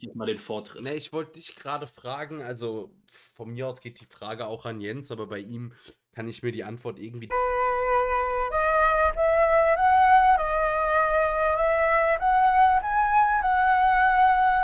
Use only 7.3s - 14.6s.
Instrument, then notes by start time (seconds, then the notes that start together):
flute
7.30 B4
8.51 D#5
9.15 E5
9.76 F#5
10.37 D#5
11.56 E5
12.19 F#5
12.82 G#5
13.41 F#5